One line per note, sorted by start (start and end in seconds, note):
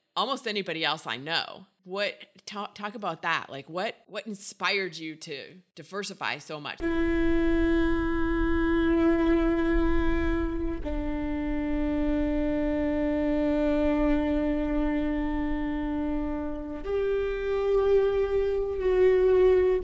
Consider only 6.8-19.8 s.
6.80 10.80 E4
10.83 16.83 D4
16.84 18.80 G4
18.80 19.80 F#4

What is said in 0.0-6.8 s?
almost anybody else i know. What talk, talk about that. Like what what inspired you to diversify so much?